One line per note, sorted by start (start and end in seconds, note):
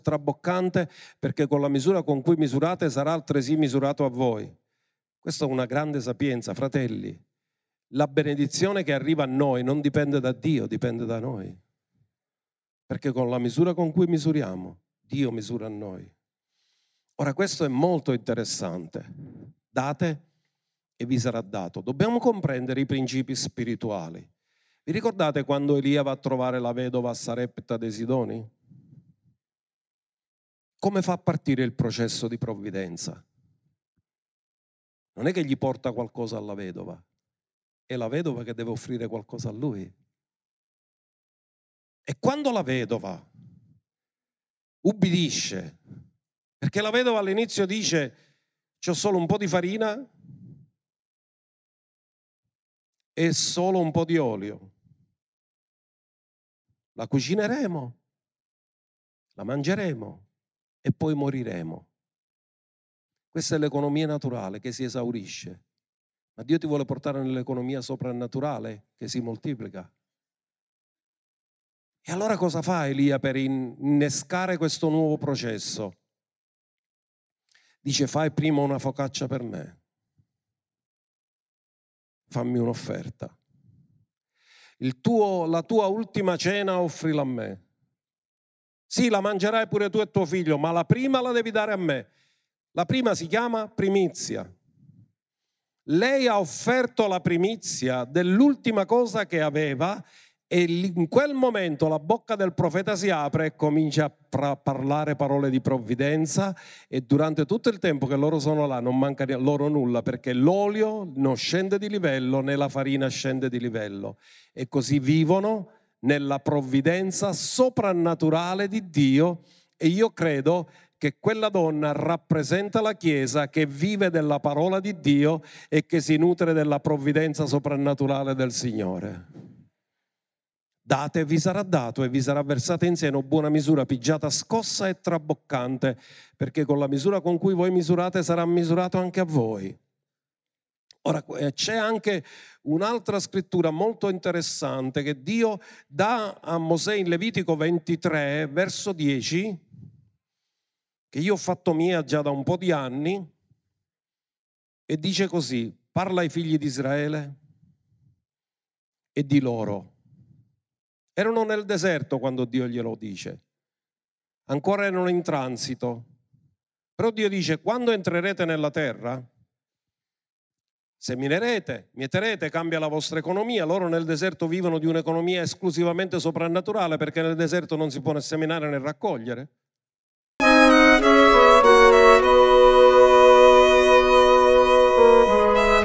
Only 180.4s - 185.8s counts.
180.40 180.99 C4
180.40 180.97 D#4
180.40 181.01 D#5
180.40 180.70 G#5
180.70 181.00 F#5
180.97 181.30 C#4
180.97 181.58 G#4
180.97 182.19 C#5
180.97 181.63 E5
181.32 181.61 B3
181.61 182.20 A#3
181.61 185.26 F#4
181.61 181.91 F#5
181.91 182.22 E5
182.19 184.93 B3
182.19 185.82 B4
182.19 185.54 D#5
184.95 185.26 A#3
185.26 185.85 G#3
185.26 185.85 G#4
185.54 185.84 E5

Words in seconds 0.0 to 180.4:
e traboccante, perché con la misura con cui misurate sarà altresì misurato a voi. Questa è una grande sapienza, fratelli. La benedizione che arriva a noi non dipende da Dio, dipende da noi. Perché con la misura con cui misuriamo, Dio misura a noi. Ora questo è molto interessante. Date e vi sarà dato. Dobbiamo comprendere i principi spirituali. Vi ricordate quando Elia va a trovare la vedova a Sarepta dei Sidoni? Come fa a partire il processo di provvidenza? Non è che gli porta qualcosa alla vedova, è la vedova che deve offrire qualcosa a lui. E quando la vedova ubbidisce, perché la vedova all'inizio dice, c'ho solo un po' di farina e solo un po' di olio la cucineremo, la mangeremo e poi moriremo. Questa è l'economia naturale che si esaurisce. Ma Dio ti vuole portare nell'economia soprannaturale che si moltiplica. E allora cosa fa Elia per innescare questo nuovo processo? Dice fai prima una focaccia per me, fammi un'offerta tuo, la tua ultima cena offrila a me. Sì, la mangerai pure tu e tuo figlio, ma la prima la devi dare a me. La prima si chiama primizia. Lei ha offerto la primizia dell'ultima cosa che aveva e in quel momento la bocca del profeta si apre e comincia a parlare parole di provvidenza e durante tutto il tempo che loro sono là non manca loro nulla perché l'olio non scende di livello né la farina scende di livello e così vivono nella provvidenza soprannaturale di Dio e io credo che quella donna rappresenta la Chiesa che vive della parola di Dio e che si nutre della provvidenza soprannaturale del Signore. Date e vi sarà dato e vi sarà versata in seno buona misura, pigiata, scossa e traboccante, perché con la misura con cui voi misurate sarà misurato anche a voi. Ora eh, c'è anche un'altra scrittura molto interessante che Dio dà a Mosè in Levitico 23, verso 10, che io ho fatto mia già da un po' di anni, e dice così, parla ai figli di Israele e di loro erano nel deserto quando Dio glielo dice. Ancora erano in transito. Però Dio dice, quando entrerete nella terra, seminerete, mieterete, cambia la vostra economia. Loro nel deserto vivono di un'economia esclusivamente soprannaturale perché nel deserto non si può né seminare né raccogliere.